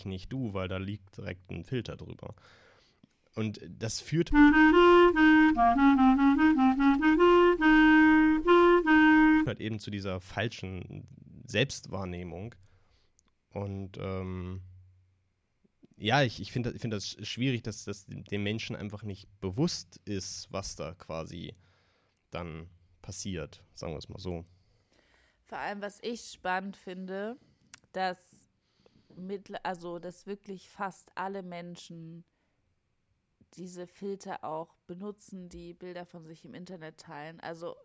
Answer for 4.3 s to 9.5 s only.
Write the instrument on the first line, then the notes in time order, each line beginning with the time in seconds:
clarinet
4.32 D4
4.51 D#4
4.72 F4
5.13 D#4
5.54 A#3
5.75 C#4
5.95 C4
6.15 C#4
6.35 D#4
6.54 C4
6.76 C#4
6.98 D#4
7.16 F4
7.57 D#4
8.44 F4
8.83 D#4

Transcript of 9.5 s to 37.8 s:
halt eben zu dieser falschen Selbstwahrnehmung und ähm, ja, ich, ich finde ich find das schwierig, dass das dem Menschen einfach nicht bewusst ist, was da quasi dann passiert, sagen wir es mal so. Vor allem, was ich spannend finde, dass mit, also dass wirklich fast alle Menschen diese Filter auch benutzen, die Bilder von sich im Internet teilen. Also